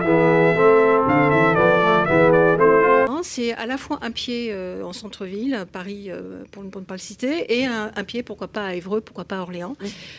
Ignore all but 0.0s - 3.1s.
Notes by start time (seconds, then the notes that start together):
0.00 E3 B3 G#4 E5
0.55 A3 C4 A4
1.06 D3 F5
1.30 E3 E5
1.55 F3 B3 D5
1.82 A3
2.05 E3 B3 G#4 E5
2.32 D5
2.56 A3 C4 E4 C5
2.81 C4 F4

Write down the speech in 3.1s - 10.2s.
Hein. C'est à la fois un pied en centre-ville, Paris, pour, ne pas le citer, et un, pied, pourquoi pas à Évreux, pourquoi pas à Orléans,